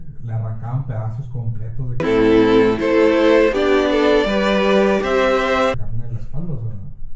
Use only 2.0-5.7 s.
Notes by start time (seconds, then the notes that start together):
2.00 A2 C4 E4 A4
2.76 A3 E4 A4 C5
3.51 B3 D4 G4 D5
3.90 A4
4.24 G3 G4 B4
5.02 C4 C5 E5